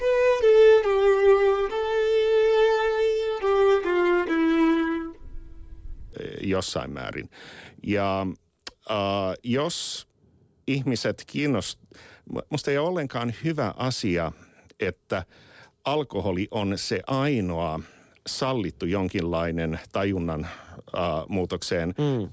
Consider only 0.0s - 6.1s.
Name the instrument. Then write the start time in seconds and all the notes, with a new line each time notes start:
violin
0.00 B4
0.41 A4
0.83 G4
1.69 A4
3.41 G4
3.84 F4
4.27 E4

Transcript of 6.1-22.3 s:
jossain määrin. Ja uh, jos ihmiset kiinnost... Musta ei ole ollenkaan hyvä asia, että alkoholi on se ainoa sallittu jonkinlainen tajunnan uh, muutokseen mm.